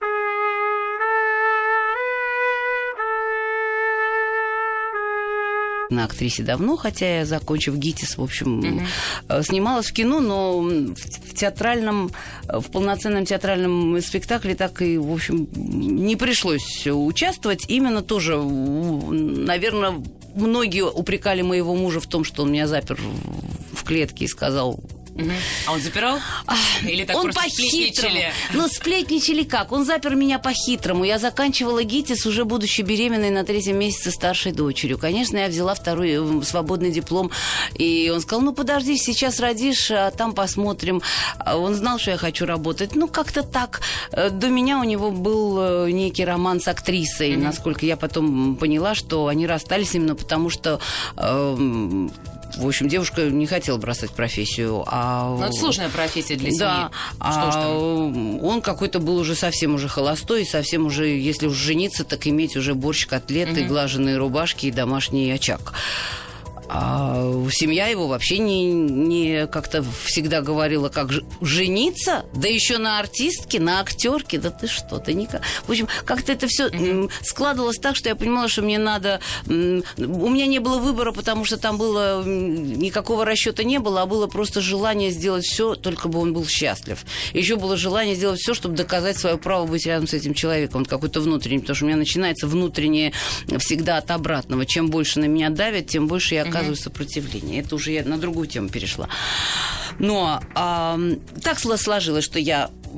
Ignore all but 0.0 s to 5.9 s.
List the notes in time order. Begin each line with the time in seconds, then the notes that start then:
0.01 G#4
0.99 A4
1.94 B4
2.97 A4
4.93 G#4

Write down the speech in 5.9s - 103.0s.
на актрисе давно, хотя я, закончив ГИТИС, в общем, mm-hmm. снималась в кино, но в театральном, в полноценном театральном спектакле так и, в общем, не пришлось участвовать. Именно тоже наверное, многие упрекали моего мужа в том, что он меня запер в клетке и сказал, а он запирал? Или так он по-хитрому. Ну, сплетничали как? Он запер меня по-хитрому. Я заканчивала ГИТИС, уже будучи беременной на третьем месяце старшей дочерью. Конечно, я взяла второй э, свободный диплом. И он сказал, ну, подожди, сейчас родишь, а там посмотрим. А он знал, что я хочу работать. Ну, как-то так. Э, до меня у него был э, некий роман с актрисой. Mm-hmm. Насколько я потом поняла, что они расстались именно потому, что эм, в общем, девушка не хотела бросать профессию. А... Ну, это сложная профессия для семьи. Да. А он какой-то был уже совсем уже холостой, совсем уже, если уж жениться, так иметь уже борщ, котлеты, угу. глаженные рубашки и домашний очаг. А семья его вообще не, не как-то всегда говорила, как жениться, да еще на артистке, на актерке, да ты что, ты никак. В общем, как-то это все mm-hmm. складывалось так, что я понимала, что мне надо. У меня не было выбора, потому что там было никакого расчета не было, а было просто желание сделать все, только бы он был счастлив. Еще было желание сделать все, чтобы доказать свое право быть рядом с этим человеком. Он какой-то внутренний, потому что у меня начинается внутреннее всегда от обратного. Чем больше на меня давят, тем больше я оказываю сопротивление. Это уже я на другую тему перешла. Но а, так сложилось, что я